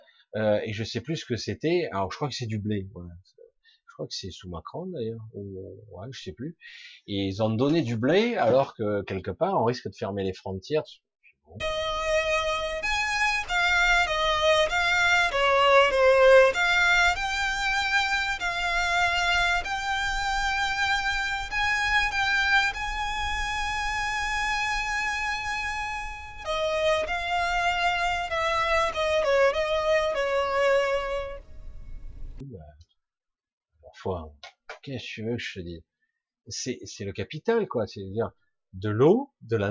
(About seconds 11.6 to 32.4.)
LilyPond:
\new Staff \with { instrumentName = "violin" } { \time 4/4 \tempo 4 = 97 dis''2 gis''4 f''4 | dis''4 f''4 cis''4 c''4 | f''4 g''2 f''4~ | f''4 g''2. |
gis''4 g''4 gis''2~ | gis''1 | dis''4 f''2 e''4 | dis''8 cis''8 dis''4 cis''2 | }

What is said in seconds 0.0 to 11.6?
euh, et je sais plus ce que c'était. Alors je crois que c'est du blé. Je crois que c'est sous Macron d'ailleurs, ou ouais, je sais plus. Et ils ont donné du blé alors que quelque part on risque de fermer les frontières. Bon,